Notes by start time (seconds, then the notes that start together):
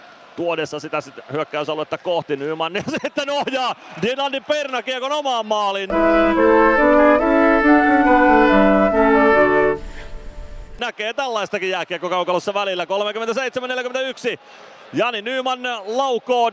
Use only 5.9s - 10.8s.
5.90 G#3 E4 B4 E5
6.35 A3 A4 C5
6.76 B3 D4 D5
6.97 G#4
7.18 C#4 E4 A4 E5
7.61 D4 F#5
7.87 C#4
8.05 B3 B4
8.27 A3
8.47 G3 E5
8.91 A3 C#4 A4
9.13 D5
9.31 D3 F#4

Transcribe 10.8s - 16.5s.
Näkee tällaistakin jääkiekko kaukalossa välillä. 37-41. Jani Nyman laukoo